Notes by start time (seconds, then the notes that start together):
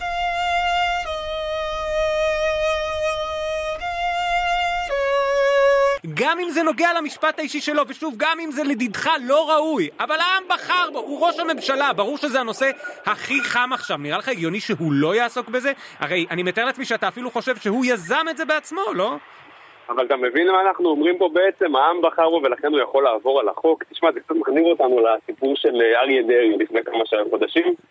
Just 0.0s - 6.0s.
0.00 F5
1.05 D#5
3.80 F5
4.89 C#5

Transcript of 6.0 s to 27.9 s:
גם אם זה נוגע למשפט האישי שלו, ושוב, גם אם זה לדידך לא ראוי, אבל העם בחר בו, הוא ראש הממשלה, ברור שזה הנושא הכי חם עכשיו, נראה לך הגיוני שהוא לא יעסוק בזה? הרי אני מתאר לעצמי שאתה אפילו חושב שהוא יזם את זה בעצמו, לא? אבל אתה מבין מה אנחנו אומרים פה בעצם? העם בחר בו ולכן הוא יכול לעבור על החוק. תשמע, זה קצת מחזיר אותנו לסיפור של אה, אריה דרעי לפני כמה ש- חודשים.